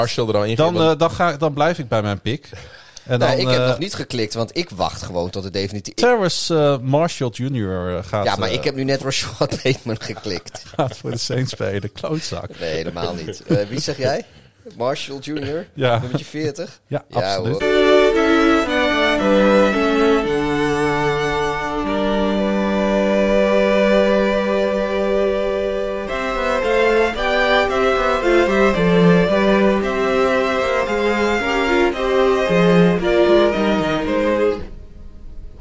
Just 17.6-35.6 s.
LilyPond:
<<
  \new Staff \with { instrumentName = "violin" } { \time 4/4 \tempo 4 = 113 d''4 e''4 fis''4 e''4~ | e''4 fis''2. | d''1~ | d''1 |
e''4 f''4 g''4 e''4 | f''8 e''8 d''2 e''4~ | e''4 f''2 dis''4~ | dis''4 d''4 dis''4 c''4 | }
  \new Staff \with { instrumentName = "violin" } { \time 4/4 a'2 d''4 b'4 | a'1 | ais'4 b'2.~ | b'1 |
c''2 d''4 c''4~ | c''2 b'4 c''4~ | c''2 ais'4 c''4~ | c''4 ais'2~ ais'8 gis'8 | }
  \new Staff \with { instrumentName = "viola" } { \time 4/4 fis'4 e'4 d'2 | cis'4 d'2.~ | d'2. g'4~ | g'1~ |
g'4 a'4 g'2 | f'8 g'8 a'4 g'2~ | g'4 gis'4 g'8 f'8 g'4 | gis'4 f'4 dis'2 | }
  \new Staff \with { instrumentName = "cello" } { \time 4/4 d'4 cis'4 b8 a8 g4 | a4 d2. | g1~ | g1 |
c'8 b8 a4 b4 c'8 b8 | a8 g8 f4 g4 c'4~ | c'8 ais8 gis4 cis'4 c'4 | f4 ais8 gis8 g8 dis8 gis4 | }
>>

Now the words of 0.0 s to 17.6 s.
Marshall er al in dan, eh, dan, ga, dan blijf ik bij mijn pick. En dan, nee, ik heb eh, nog niet geklikt, want ik wacht gewoon tot het definitief... Ik- Terrace eh, Marshall Jr. gaat, ja, maar ik heb nu net Rashad Bateman geklikt. gaat voor de Saints spelen. Klootzak. Nee, helemaal niet. Eh, wie zeg jij? Marshall Jr. Ja. Nummertje 40? Ja, ja absoluut.